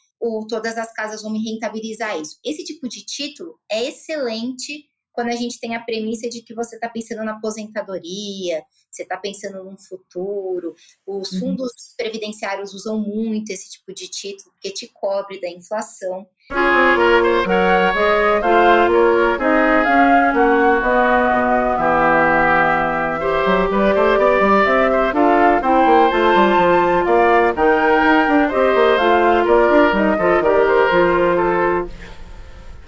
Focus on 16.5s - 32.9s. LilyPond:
<<
  \new Staff \with { instrumentName = "flute" } { \time 4/4 \tempo 4 = 125 cis''2 fis''4 dis''4 | f''4 cis''4 dis''4 f''4 | fis''4 dis''2 e''4~ | e''2. d''4~ |
d''4 e''4 f''4 g''4 | a''2 f''4 g''4~ | g''4 dis''4 f''4 d''4 | dis''4 d''8 c''2~ c''8 | }
  \new Staff \with { instrumentName = "oboe" } { \time 4/4 gis'4 ais'8 c''8 cis''2 | c''4 ais'4 gis'2 | fis'2. g'4~ | g'2 c''4 b'8 c''8 |
d''4. c''8 a'4 c''4~ | c''2 d''4 ais'4~ | ais'4 c''2 ais'4~ | ais'8 a'8 ais'2 a'4 | }
  \new Staff \with { instrumentName = "clarinet" } { \time 4/4 f'2 ais'4 gis'4 | f'2 dis'4 cis'4~ | cis'4 b2.~ | b2 g'2~ |
g'2 f'4 e'4 | f'2. dis'4~ | dis'8 d'8 g'4 f'2 | dis'8 f'8 g'4 f'2 | }
  \new Staff \with { instrumentName = "bassoon" } { \time 4/4 cis'8 c'8 ais4 fis4 gis4 | a4 ais4 c'4 cis'4 | ais4 b4 b,4 e4~ | e2~ e8 fis8 g8 a8 |
b8 g8 c'4 d'4 c'8 ais8 | a8 g8 f4 ais4 dis4 | dis'8 d'8 c'8 ais8 a4 ais8 d'8 | g8 f8 dis4 f2 | }
>>